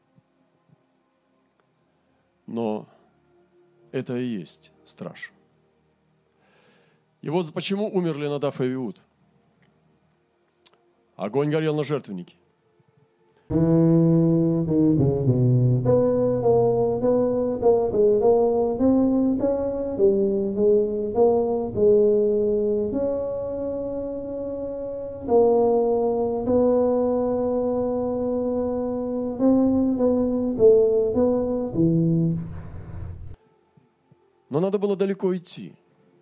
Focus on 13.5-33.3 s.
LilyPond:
\new Staff \with { instrumentName = "tuba" } { \time 4/4 \tempo 4 = 102 e2 dis8 cis8 b,4 | b4 ais4 b4 ais8 gis8 | ais4 c'4 cis'4 g4 | gis4 ais4 gis2 |
cis'1 | ais2 b2~ | b2. c'4 | b4 a4 b4 e4 | }